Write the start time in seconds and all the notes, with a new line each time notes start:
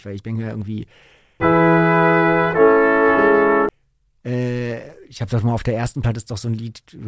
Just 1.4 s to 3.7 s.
1.40 E3 E4 G#4 B4
2.53 A3 C#4 E4 A4
3.15 G#3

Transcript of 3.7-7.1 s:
äh, ich habe das mal auf der ersten Platte ist doch so ein Lied, du